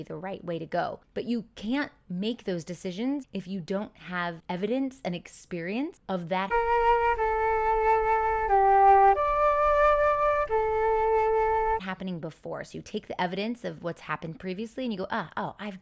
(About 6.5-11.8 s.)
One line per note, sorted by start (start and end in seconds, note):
6.50 7.16 A#4
7.17 8.48 A4
8.48 9.14 G4
9.14 10.46 D5
10.49 11.79 A4